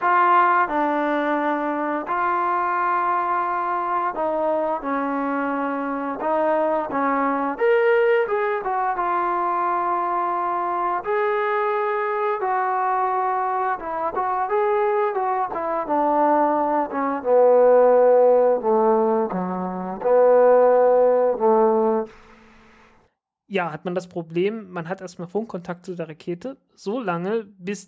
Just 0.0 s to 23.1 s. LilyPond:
\new Staff \with { instrumentName = "trombone" } { \time 4/4 \tempo 4 = 87 f'4 d'2 f'4~ | f'2 dis'4 cis'4~ | cis'4 dis'4 cis'4 ais'4 | gis'8 fis'8 f'2. |
gis'2 fis'2 | e'8 fis'8 gis'4 fis'8 e'8 d'4~ | d'8 cis'8 b2 a4 | fis4 b2 a4 | }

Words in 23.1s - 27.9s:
ja, hat man das Problem, man hat erstmal Funkkontakt zu der Rakete, so lange, bis